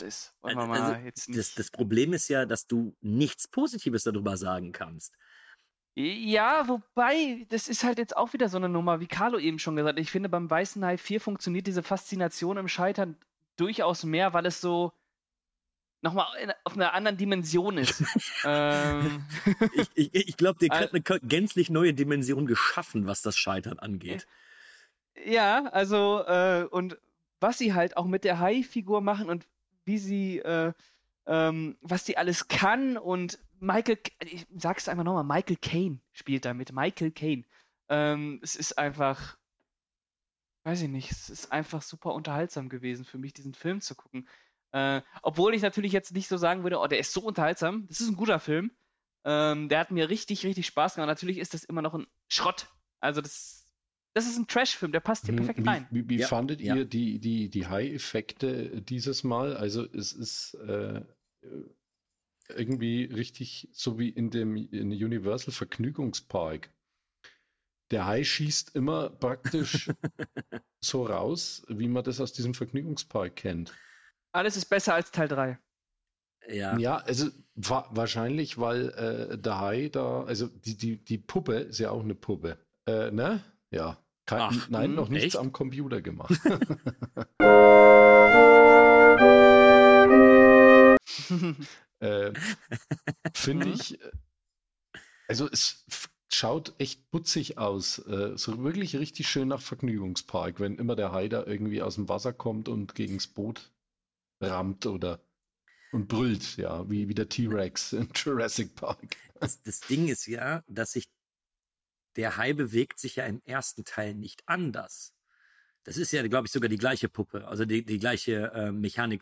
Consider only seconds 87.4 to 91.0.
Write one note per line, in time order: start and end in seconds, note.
87.40 88.30 G#3
87.40 88.31 D#4
87.40 88.30 C5
87.40 89.17 F5
88.30 89.19 A#3
88.30 89.19 D4
88.30 89.19 A#4
89.17 90.08 B3
89.17 90.97 G4
89.17 90.08 D5
89.17 90.07 G5
90.09 90.97 C4
90.09 90.97 C5
90.09 90.97 D#5